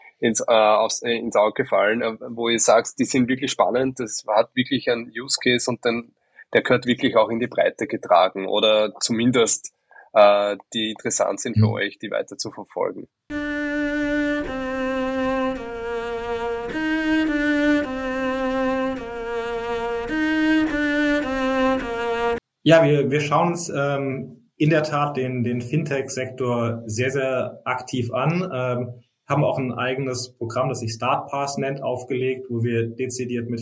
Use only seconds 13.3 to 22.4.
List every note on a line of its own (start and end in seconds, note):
13.30 14.43 D4
14.47 15.56 C4
15.56 16.69 A#3
16.72 17.27 D#4
17.27 17.84 D4
17.84 18.97 C4
18.97 20.08 A#3
20.08 20.65 D#4
20.70 21.22 D4
21.22 21.79 C4
21.80 22.37 A#3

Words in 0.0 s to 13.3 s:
ins, äh, aufs, äh, ins Auge gefallen, äh, wo ihr sagt, die sind wirklich spannend, das hat wirklich ein Use Case und dann, der gehört wirklich auch in die Breite getragen oder zumindest äh, die interessant sind für mhm. euch, die weiter zu verfolgen?